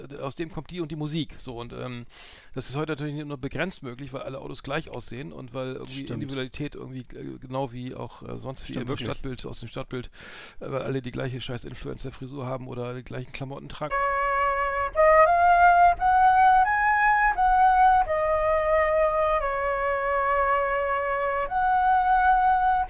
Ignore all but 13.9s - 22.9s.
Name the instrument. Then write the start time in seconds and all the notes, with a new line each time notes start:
flute
13.90 C#5
14.95 D#5
15.25 F5
15.98 F#5
16.64 G#5
17.35 F#5
18.06 D#5
19.40 C#5
21.48 F#5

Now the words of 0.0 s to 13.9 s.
aus dem kommt die und die Musik. So und ähm, das ist heute natürlich nur begrenzt möglich, weil alle Autos gleich aussehen und weil irgendwie Stimmt. Individualität irgendwie äh, genau wie auch äh, sonst Stimmt im. Stadtbild, aus dem Stadtbild, äh, weil alle die gleiche scheiß Influencer-Frisur haben oder die gleichen Klamotten tragen.